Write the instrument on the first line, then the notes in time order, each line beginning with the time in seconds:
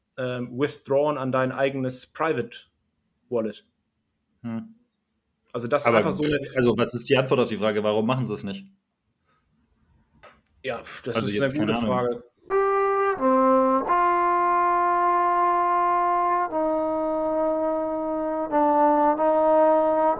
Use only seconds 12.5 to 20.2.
trombone
12.50 G4
13.17 C4
13.88 F4
16.50 D#4
18.50 D4
19.16 D#4